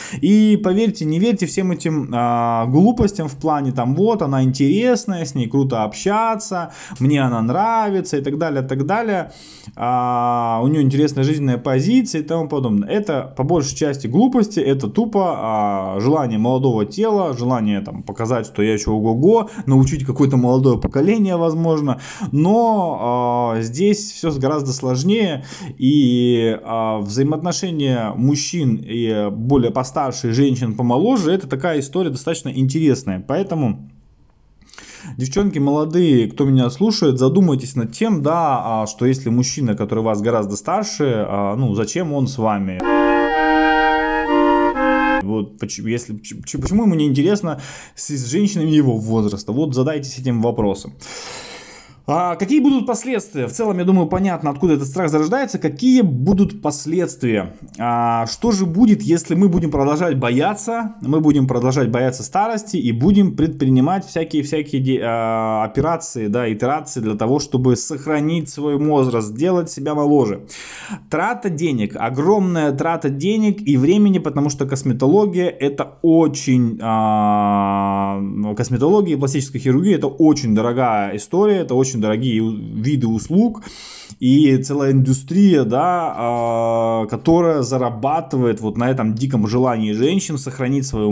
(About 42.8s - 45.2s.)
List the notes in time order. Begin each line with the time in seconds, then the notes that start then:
42.80 D4 F4 A#4 G#5
43.30 D#4 G5
44.01 G#5
44.25 D4 F4 A#5
44.73 C4 D#4 C5 G#5